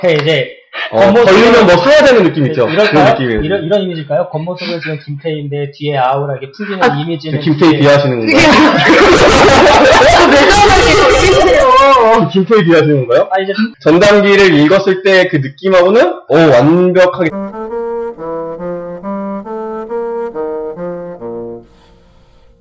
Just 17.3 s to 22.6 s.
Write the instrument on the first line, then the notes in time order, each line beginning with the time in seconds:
bassoon
17.30 G3
17.51 A3
17.68 A#3
18.17 E3
18.57 F3
19.01 G3
19.43 A3
19.88 A#3
20.32 D#3
20.75 F3
21.18 A#2